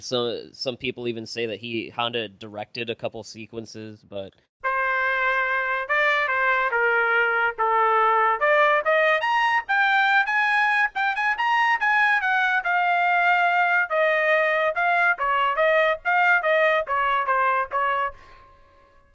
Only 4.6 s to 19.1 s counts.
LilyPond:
\new Staff \with { instrumentName = "trumpet" } { \time 4/4 \tempo 4 = 142 c''2. d''4 | c''4 ais'2 a'4~ | a'4 d''4 dis''4 ais''4 | g''4. gis''4. g''8 gis''8 |
ais''4 gis''4 fis''4 f''4~ | f''2 dis''2 | f''4 cis''4 dis''4 f''4 | dis''4 cis''4 c''4 cis''4 | }